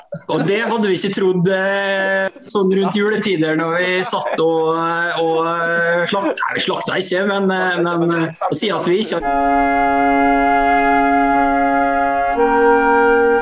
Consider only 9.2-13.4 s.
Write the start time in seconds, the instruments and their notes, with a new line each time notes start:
9.20 bassoon C#3, clarinet C#4, oboe G#4, flute F5
11.30 bassoon C#4
12.34 bassoon A#3, oboe A#4, flute G5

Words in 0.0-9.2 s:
og det hadde vi ikke trodd eh, sånn rundt juletider når vi satt og, og slakta Nei, vi slakta ikke, men, eh, men eh, å si at vi ikke